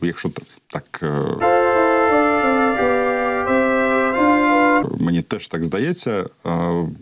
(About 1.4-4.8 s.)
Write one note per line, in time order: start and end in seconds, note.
1.40 1.74 F4
1.40 2.75 A4
1.40 2.10 C5
1.40 3.46 F5
1.74 2.09 E4
2.09 2.41 D4
2.09 3.45 D5
2.41 2.76 C4
2.75 3.47 B3
2.75 4.13 G4
3.45 4.16 C4
3.45 4.48 C5
3.45 4.13 E5
4.13 4.83 D4
4.13 4.82 F4
4.13 4.82 F5
4.49 4.83 B4